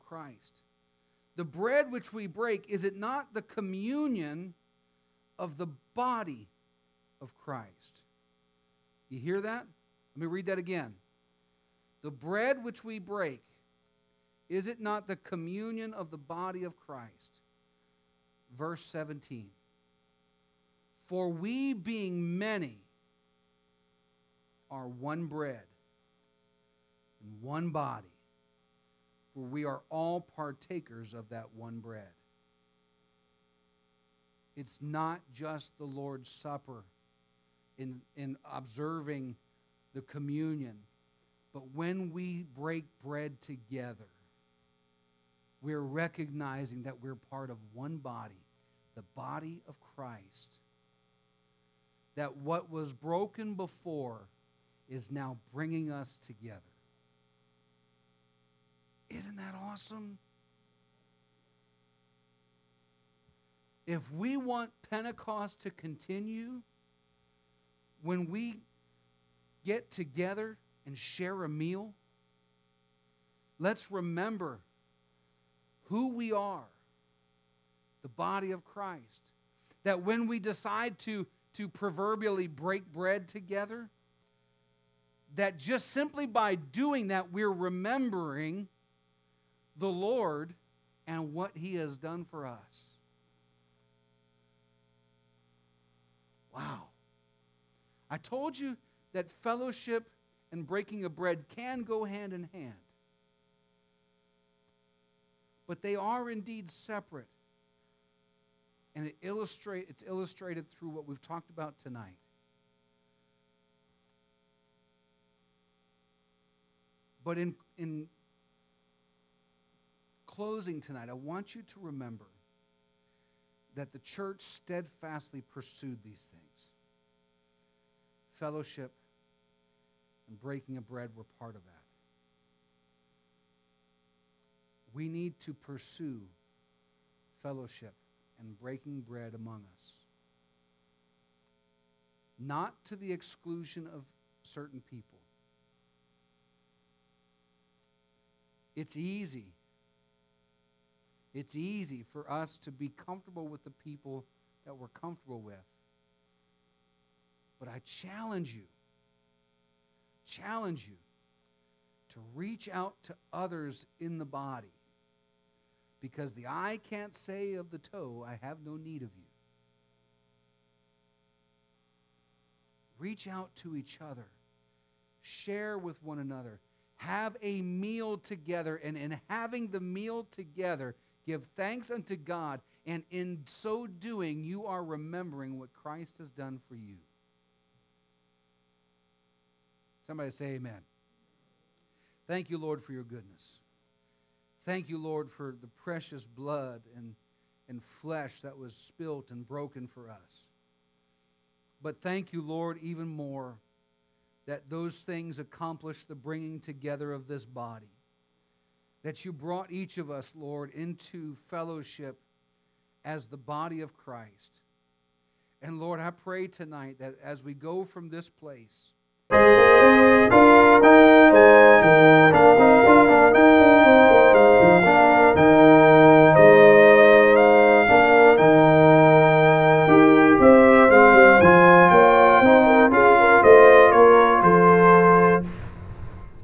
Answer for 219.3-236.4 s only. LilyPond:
<<
  \new Staff \with { instrumentName = "trumpet" } { \time 4/4 \tempo 4 = 119 dis''2 f''4 g''4 | gis''4 g''4 f''2 | g''2 f''2 | g''2 dis''2 |
f''2 g''2~ | g''2 e''4 f''4 | gis''4 g''2 f''4 | dis''4 cis''4 c''2 | }
  \new Staff \with { instrumentName = "horn" } { \time 4/4 c''2 ais'2 | c''4 ais'2.~ | ais'4 c''2 ais'4~ | ais'2 c''2~ |
c''4 ais'2.~ | ais'2 c''2~ | c''4 cis''4 c''8 ais'8 gis'8 ais'8 | c''4 ais'4 a'2 | }
  \new Staff \with { instrumentName = "trombone" } { \time 4/4 gis'2 f'4 dis'4~ | dis'2 d'8 dis'8 f'8 d'8 | dis'2. d'4 | dis'1~ |
dis'4 d'4 dis'2~ | dis'4 g'2 c'4 | f'2 dis'4 f'4~ | f'1 | }
  \new Staff \with { instrumentName = "tuba" } { \time 4/4 gis8 ais8 c'4 d'4 dis'4 | gis4 dis4 ais8 c'8 d'8 ais8 | dis'8 d'8 c'8 ais8 gis8 f8 ais4 | dis2 gis2~ |
gis4 ais4 dis2~ | dis4 dis'4 c'4 gis8 g8 | f4 ais4 c'4 cis'4 | a4 ais4 f2 | }
>>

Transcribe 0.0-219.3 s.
Christ? The bread which we break, is it not the communion of the body of Christ?" You hear that? Let me read that again. The bread which we break, is it not the communion of the body of Christ? Verse 17. For we, being many, are one bread and one body, for we are all partakers of that one bread. It's not just the Lord's Supper in, in observing the communion, but when we break bread together, we're recognizing that we're part of one body, the body of Christ. That what was broken before is now bringing us together. Isn't that awesome? If we want Pentecost to continue, when we get together and share a meal, let's remember who we are, the body of Christ. That when we decide to, to proverbially break bread together, that just simply by doing that, we're remembering the Lord and what He has done for us. Wow. I told you that fellowship and breaking of bread can go hand in hand but they are indeed separate. And it illustrate, it's illustrated through what we've talked about tonight. But in, in closing tonight, I want you to remember that the church steadfastly pursued these things. Fellowship and breaking of bread were part of that we need to pursue fellowship and breaking bread among us. Not to the exclusion of certain people. It's easy. It's easy for us to be comfortable with the people that we're comfortable with. But I challenge you, challenge you to reach out to others in the body because the eye can't say of the toe, I have no need of you. Reach out to each other, share with one another, have a meal together, and in having the meal together, give thanks unto God, and in so doing, you are remembering what Christ has done for you. Somebody say amen. Thank you, Lord, for your goodness. Thank you, Lord, for the precious blood and, and flesh that was spilt and broken for us. But thank you, Lord, even more that those things accomplish the bringing together of this body. That you brought each of us, Lord, into fellowship as the body of Christ. And Lord, I pray tonight that as we go from this place,